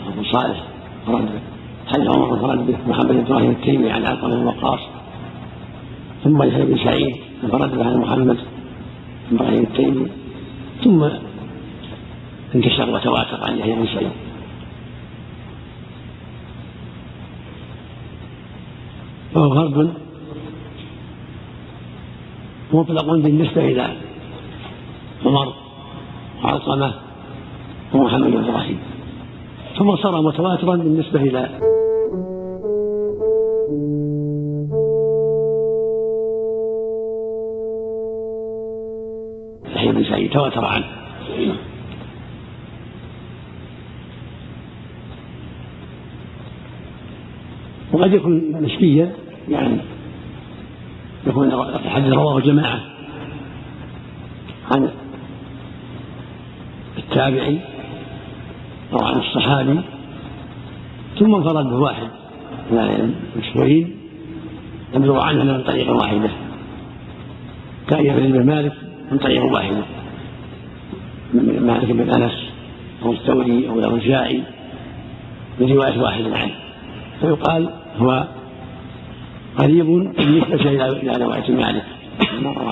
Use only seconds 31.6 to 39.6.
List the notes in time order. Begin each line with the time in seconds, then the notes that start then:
31.60 A3
32.10 F#3
32.61 G#3
33.18 A3
33.67 D3
34.70 A3